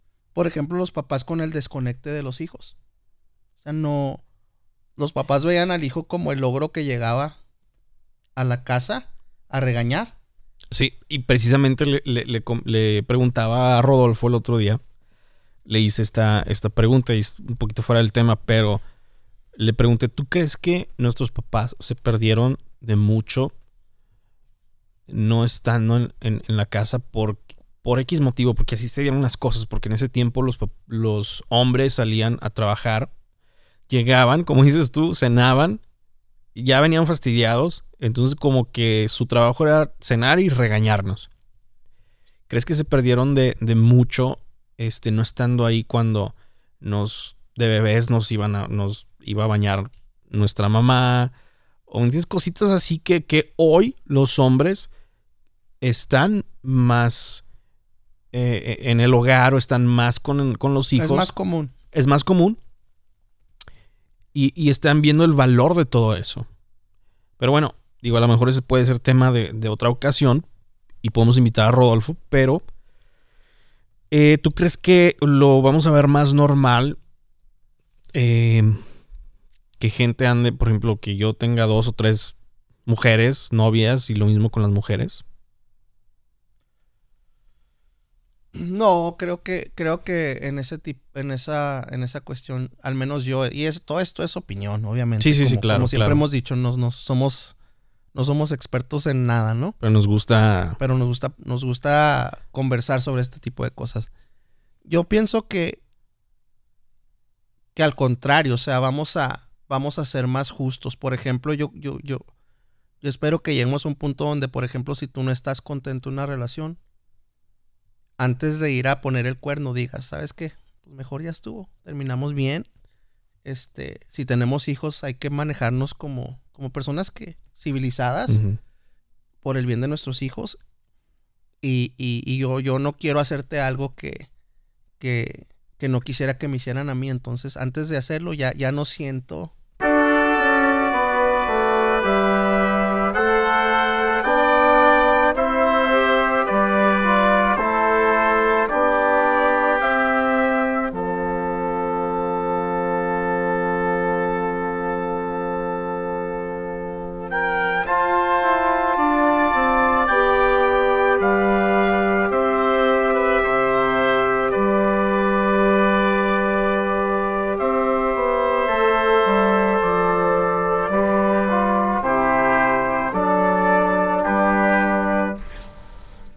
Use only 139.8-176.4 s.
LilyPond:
<<
  \new Staff \with { instrumentName = "trumpet" } { \time 4/4 \tempo 4 = 54 d''2 e''4 fis''4 | g''4 e''4 d''4 c''4 | d''4 e''4 f''2~ | f''2.~ f''8. g''16~ |
g''16 a''2 g''4 f''8.~ | f''16 e''2 d''4.~ d''16~ | d''4 e''2 d''4~ | d''4 c''4 d''4 b'4 | }
  \new Staff \with { instrumentName = "oboe" } { \time 4/4 a'4 b'2 c''4 | d''4 c''4 b'4 a'4 | g'2 a'2~ | a'2.~ a'8. ais'16~ |
ais'16 c''4 d''2 b'8.~ | b'16 c''8. b'16 c''4 b'4.~ b'16~ | b'4 c''2. | b'4 g'4 a'4 g'4 | }
  \new Staff \with { instrumentName = "trombone" } { \time 4/4 fis'2 g'4 a'4 | d'4 e'8 g'4 f'8 e'4 | d'4 c'2.~ | c'1~ |
c'16 f'2 g'4.~ g'16~ | g'1~ | g'2 a'2 | g'8 f'8 e'4 d'2 | }
  \new Staff \with { instrumentName = "bassoon" } { \time 4/4 d'8 cis'8 b8 a8 g4 a4 | b4 c'4 g4 a4 | b4 c'4 f2~ | f1~ |
f16 f'8 e'8 d'8 c'8 b4 g8.~ | g16 c'4 c4 g4.~ g16~ | g4 c'8 b8 a8 g8 f4 | g4 c4 fis4 g4 | }
>>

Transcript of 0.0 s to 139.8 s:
Por ejemplo, los papás con el desconecte de los hijos. O sea, no, los papás veían al hijo como el logro que llegaba a la casa a regañar. Sí, y precisamente le, le, preguntaba a Rodolfo el otro día, le hice esta, esta pregunta y es un poquito fuera del tema, pero le pregunté, ¿tú crees que nuestros papás se perdieron de mucho no estando en, en, la casa por, por X motivo, porque así se dieron las cosas, porque en ese tiempo los, los hombres salían a trabajar, llegaban, como dices tú, cenaban, ya venían fastidiados, entonces como que su trabajo era cenar y regañarnos. ¿Crees que se perdieron de, de mucho este, no estando ahí cuando nos de bebés nos iban a, nos iba a bañar nuestra mamá? O entiendes cositas así que, que hoy los hombres están más eh, en el hogar o están más con, los hijos. Es más común. Es más común. Y, están viendo el valor de todo eso. Pero bueno, digo, a lo mejor ese puede ser tema de, otra ocasión y podemos invitar a Rodolfo, pero eh, ¿tú crees que lo vamos a ver más normal? Eh, que gente ande, por ejemplo, que yo tenga dos o tres mujeres, novias, y lo mismo con las mujeres? No, creo que, creo que en ese tipo, en esa, en esa cuestión, al menos yo, y es, todo esto es opinión, obviamente. Sí, sí, sí, claro. Como siempre hemos dicho, no, somos, no somos expertos en nada, ¿no? Pero nos gusta. Pero nos gusta, nos gusta conversar sobre este tipo de cosas. Yo pienso que, que al contrario, o sea, vamos a, vamos a ser más justos. Por ejemplo, yo, yo, yo, yo espero que lleguemos a un punto donde, por ejemplo, si tú no estás contento en una relación, antes de ir a poner el cuerno, digas, ¿sabes qué? Pues mejor ya estuvo. Terminamos bien. Este, si tenemos hijos, hay que manejarnos como, como personas que, civilizadas, por el bien de nuestros hijos. Y, y, y, yo, yo no quiero hacerte algo que, que, que no quisiera que me hicieran a mí. Entonces, antes de hacerlo, ya, ya no siento,